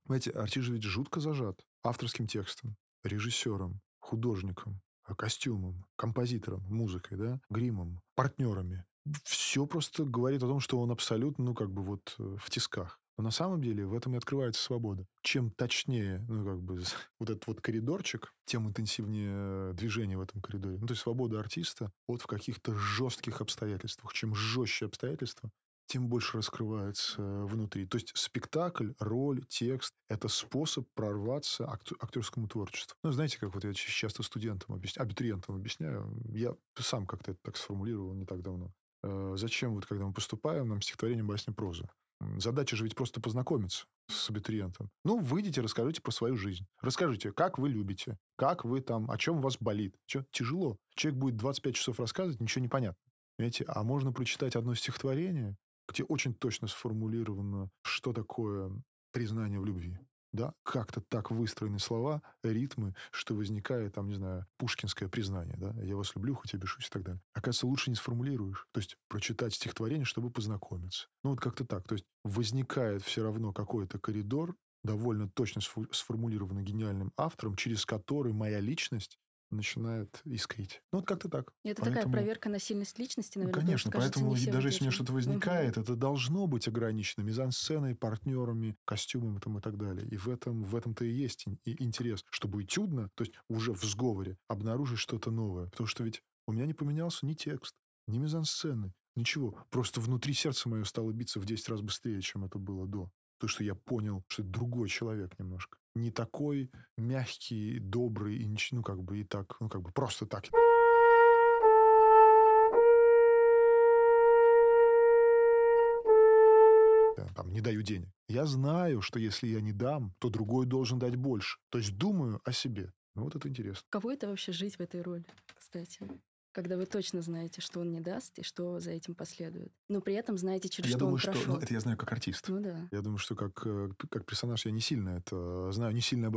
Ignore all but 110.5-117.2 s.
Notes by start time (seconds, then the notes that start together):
110.53 A#4
111.61 A4
112.73 A#4
116.05 A4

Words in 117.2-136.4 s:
я там не даю денег. Я знаю, что если я не дам, то другой должен дать больше. То есть думаю о себе. Ну, вот это интересно. Кого это вообще жить в этой роли, кстати? Когда вы точно знаете, что он не даст и что за этим последует. Но при этом знаете, через я что думаю, он что, прошел. Ну, это я знаю как артист. Ну да. Я думаю, что как, э, как персонаж я не сильно это знаю, не сильно об